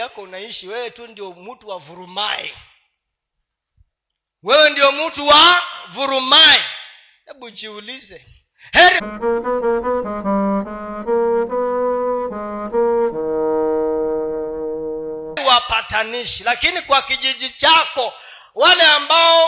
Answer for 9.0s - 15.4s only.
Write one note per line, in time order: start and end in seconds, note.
9.00 9.20 G#3
9.20 9.40 A#3
9.43 9.61 B3
9.61 9.81 A#3
9.81 10.02 B3
10.03 10.23 G#3
10.23 10.64 G3
10.64 11.05 G#3
11.05 11.46 A#3
11.48 12.29 B3
12.29 12.70 G#3
12.71 13.11 A#3
13.11 15.37 D#3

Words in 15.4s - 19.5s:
wapatanishi lakini kwa kijiji chako wale ambao